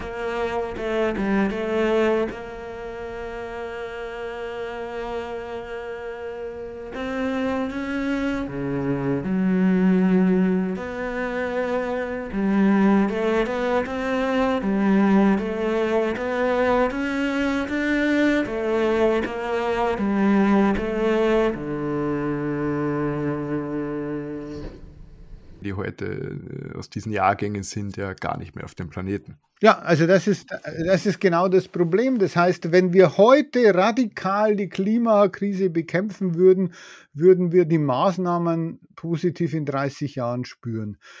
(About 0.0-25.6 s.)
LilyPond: \new Staff \with { instrumentName = "cello" } { \time 4/4 \tempo 4 = 78 ais4 a8 g8 a4 ais4~ | ais1~ | ais4 c'4 cis'4 cis4 | fis2 b2 |
g4 a8 b8 c'4 g4 | a4 b4 cis'4 d'4 | a4 ais4 g4 a4 | d1 | }